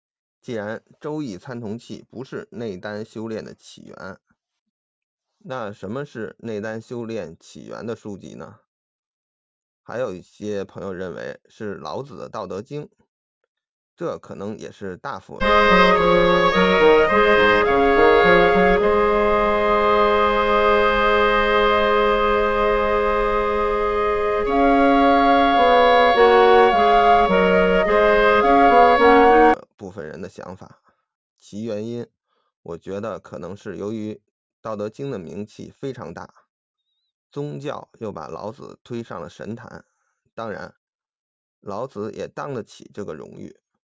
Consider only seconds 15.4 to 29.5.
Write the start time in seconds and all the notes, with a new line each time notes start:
15.40 G#3 G#4 C5 D#5
15.69 F#3
15.94 F3 C#5
16.51 F#3 A#4 D#5
16.79 D#3
17.08 G#3 G#4 C5
17.36 G#2
17.64 C#3 C#5 F5
17.95 D#3
18.23 F3
18.53 F#3
18.79 G#3 C5 D#5
24.45 C#4 C#5 F5
25.56 B3
26.14 A#3 F#4 F#5
26.71 G#3 G#4 F5
27.28 F#3 A#4 D#5
27.85 G#3 G#4 C5
28.41 C#4 C#5 F5
28.69 B3
28.98 A#3 C#4 F#5
29.29 D#4